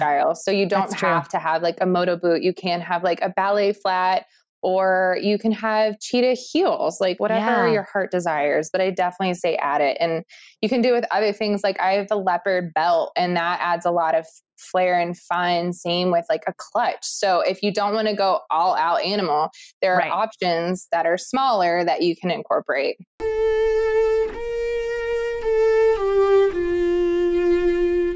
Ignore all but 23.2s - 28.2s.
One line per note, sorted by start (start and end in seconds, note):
23.20 24.29 A4
24.34 25.43 A#4
25.43 25.96 A4
25.96 26.51 G4
26.52 28.15 F4